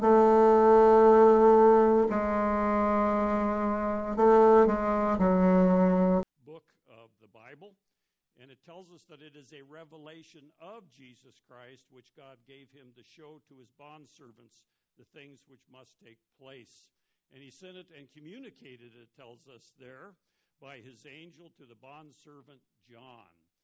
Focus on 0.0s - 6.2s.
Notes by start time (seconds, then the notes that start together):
0.00 A3
2.09 G#3
4.16 A3
4.66 G#3
5.18 F#3